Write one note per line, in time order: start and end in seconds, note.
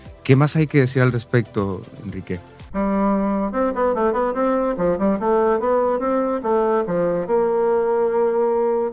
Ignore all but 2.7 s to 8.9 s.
2.73 3.52 G3
3.52 3.72 C4
3.74 3.94 B3
3.94 4.13 A3
4.13 4.33 B3
4.34 4.75 C4
4.77 4.97 F3
4.98 5.18 G3
5.19 5.59 A3
5.59 5.99 B3
5.99 6.40 C4
6.42 6.84 A3
6.86 7.26 F3
7.26 8.92 A#3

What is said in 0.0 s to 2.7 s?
¿Qué más hay que decir al respecto, Enrique?